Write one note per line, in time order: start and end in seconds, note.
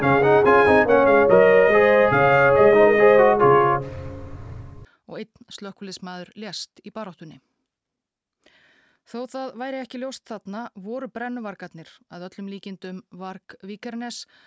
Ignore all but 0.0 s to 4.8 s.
0.00 0.43 C#3
0.00 0.21 C#4
0.00 0.86 G#4
0.00 0.23 F5
0.22 0.43 D#4
0.22 0.44 F#5
0.44 0.66 C#4
0.44 0.66 F4
0.44 0.87 G#5
0.66 0.85 C4
0.66 0.87 D#4
0.85 1.06 A#3
0.85 1.29 C#4
0.85 1.70 C#5
0.85 1.06 F#5
1.06 1.27 G#3
1.06 1.27 F5
1.29 1.68 F#3
1.29 1.71 A#4
1.29 2.11 D#5
1.68 2.10 G#3
1.68 2.73 G#4
1.68 2.12 C5
2.11 2.53 C#3
2.11 2.76 C#5
2.11 2.53 F5
2.55 3.43 G#3
2.55 3.39 D#5
2.73 2.94 D#4
2.73 2.86 C5
2.86 2.97 A#4
2.98 3.18 G#4
2.98 3.36 C5
3.18 3.39 F#4
3.36 3.81 F4
3.36 3.79 G#4
3.36 3.81 C#5
3.43 3.85 C#3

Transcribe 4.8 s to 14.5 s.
og einn slökkulismadur lést í baráttunni. Þó það væri ekki ljóst þarna voru brennuvargarnir að öllum líkindum Varg Víkernes